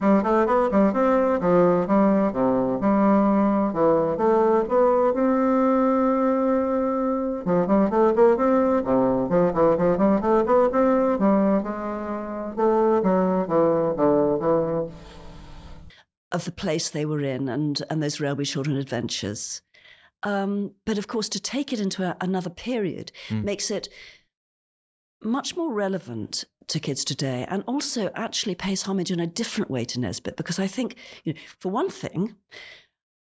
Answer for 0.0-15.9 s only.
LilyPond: \new Staff \with { instrumentName = "bassoon" } { \time 4/4 \tempo 4 = 129 g8 a8 b8 g8 c'4 f4 | g4 c4 g2 | e4 a4 b4 c'4~ | c'1 |
f8 g8 a8 ais8 c'4 c4 | f8 e8 f8 g8 a8 b8 c'4 | g4 gis2 a4 | fis4 e4 d4 e4 | }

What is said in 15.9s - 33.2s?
of the place they were in and and those Railway Children adventures. Um, but of course, to take it into a, another period makes it much more relevant to kids today and also actually pays homage in a different way to Nesbit because I think, you know, for one thing,